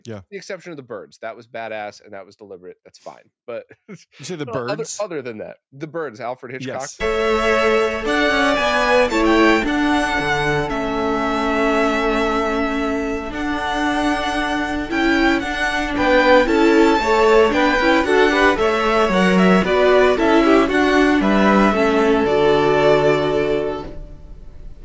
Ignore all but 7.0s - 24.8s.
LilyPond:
<<
  \new Staff \with { instrumentName = "violin" } { \time 4/4 \tempo 4 = 114 e''2 fis''4 gis''4 | a''16 g''8. fis''2 e''4~ | e''1 | fis''2. g''4 |
fis''4 g''4 a''2 | g''4 fis''4 e''4 fis''8 e''8 | d''4 e''4 fis''4 e''4~ | e''4 d''2. | }
  \new Staff \with { instrumentName = "violin" } { \time 4/4 cis''2 d''2 | cis''4 a'2.~ | a'1~ | a'1~ |
a'4 b'4 a'4 cis''4 | b'4 a'8 b'8 cis''2 | b'4 a'8 g'8 fis'4 b'4 | a'1 | }
  \new Staff \with { instrumentName = "viola" } { \time 4/4 a'2. b'4 | e'4 d'2 cis'4~ | cis'1 | d'2. e'4 |
d'2 e'4 a'4 | d'8 e'8 fis'8 g'8 a'4 ais'4 | fis'4 e'4 d'2 | cis'4 fis'2. | }
  \new Staff \with { instrumentName = "cello" } { \time 4/4 a2 d'8 cis'8 b4 | a4 d'4 d4 a4~ | a1 | d'2. cis'4 |
d'4 b4 cis'4 a4 | b8 cis'8 d'4 a4 fis4 | b4 cis'4 d'4 g4 | a4 d2. | }
>>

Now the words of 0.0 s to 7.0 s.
Yeah. The exception of the birds. That was badass and that was deliberate. That's fine. But you say the well, other- birds Other, than that, the birds, Alfred Hitchcock, Yes.